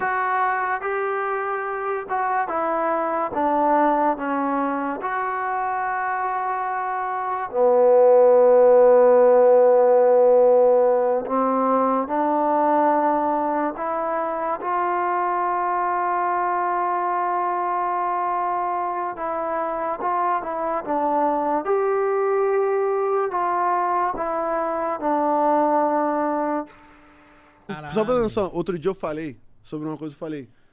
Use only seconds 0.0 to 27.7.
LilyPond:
\new Staff \with { instrumentName = "trombone" } { \time 4/4 \tempo 4 = 72 fis'4 g'4. fis'8 e'4 | d'4 cis'4 fis'2~ | fis'4 b2.~ | b4. c'4 d'4.~ |
d'8 e'4 f'2~ f'8~ | f'2. e'4 | f'8 e'8 d'4 g'2 | f'4 e'4 d'2 | }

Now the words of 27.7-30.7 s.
Caralho. Só pra ter noção, outro dia eu falei sobre uma coisa, eu falei,